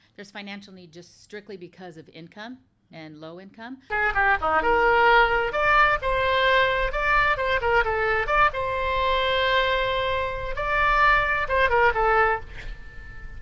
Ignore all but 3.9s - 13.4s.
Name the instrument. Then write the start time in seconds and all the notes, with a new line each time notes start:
oboe
3.90 G#4
4.14 G4
4.41 D#4
4.62 A#4
5.52 D5
6.01 C5
6.92 D5
7.37 C5
7.61 A#4
7.84 A4
8.27 D5
8.53 C5
10.55 D5
11.48 C5
11.69 A#4
11.94 A4